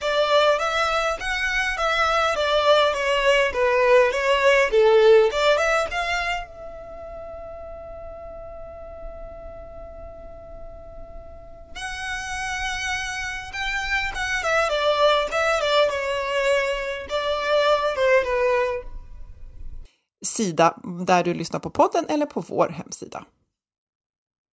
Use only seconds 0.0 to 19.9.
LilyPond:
\new Staff \with { instrumentName = "violin" } { \time 4/4 \tempo 4 = 102 d''4 e''4 fis''4 e''4 | d''4 cis''4 b'4 cis''4 | a'4 d''8 e''8 f''4 e''4~ | e''1~ |
e''1 | fis''2. g''4 | fis''8 e''8 d''4 e''8 d''8 cis''4~ | cis''4 d''4. c''8 b'4 | }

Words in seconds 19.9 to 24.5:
sida där du lyssnar på podden eller på vår hemsida.